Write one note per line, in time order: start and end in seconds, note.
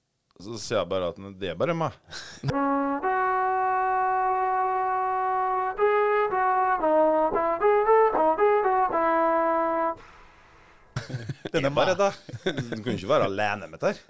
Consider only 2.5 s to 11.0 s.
2.50 3.02 C#4
3.02 5.76 F#4
5.78 6.30 G#4
6.30 6.79 F#4
6.79 7.32 D#4
7.34 7.60 E4
7.60 7.85 G#4
7.85 8.11 A4
8.16 8.37 D#4
8.37 8.63 G#4
8.63 8.89 F#4
8.92 9.96 E4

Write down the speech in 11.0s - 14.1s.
det er bare deg. Du kunne ikke være alene med dette.